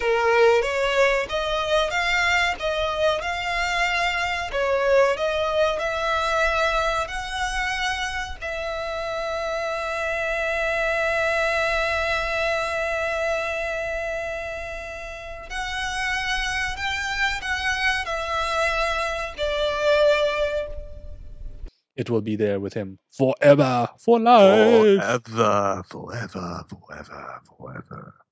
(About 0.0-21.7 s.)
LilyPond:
\new Staff \with { instrumentName = "violin" } { \time 4/4 \tempo 4 = 93 ais'4 cis''4 dis''4 f''4 | dis''4 f''2 cis''4 | dis''4 e''2 fis''4~ | fis''4 e''2.~ |
e''1~ | e''1 | fis''2 g''4 fis''4 | e''2 d''2 | }